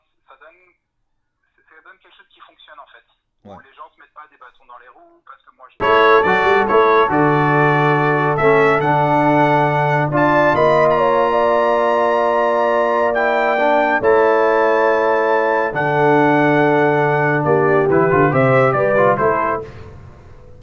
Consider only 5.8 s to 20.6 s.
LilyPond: <<
  \new Staff \with { instrumentName = "trumpet" } { \time 4/4 \tempo 4 = 139 cis''4 d''4 cis''4 d''4~ | d''2 e''4 fis''4~ | fis''2 a''4 b''8. ais''16~ | ais''1~ |
ais''4 g''2 a''4~ | a''2. fis''4~ | fis''2. d''4 | b'4 e''4 d''4 c''4 | }
  \new Staff \with { instrumentName = "horn" } { \time 4/4 a'1~ | a'1~ | a'2 d''4 dis''4 | cis''8. d''2.~ d''16~ |
d''2. cis''4~ | cis''2. a'4~ | a'2. g'4~ | g'4 c''4 b'4 a'4 | }
  \new Staff \with { instrumentName = "trombone" } { \time 4/4 e'4 fis'4 e'4 fis'4~ | fis'2 cis'4 d'4~ | d'2 f'2~ | f'1~ |
f'4 e'4 d'4 e'4~ | e'2. d'4~ | d'1 | e'8 f'8 g'4. f'8 e'4 | }
  \new Staff \with { instrumentName = "tuba" } { \time 4/4 a4 fis8 g8 a4 d4~ | d2 a4 d4~ | d2 d'4 ais4~ | ais1~ |
ais2. a4~ | a2. d4~ | d2. ais4 | e8 d8 c4 g4 a4 | }
>>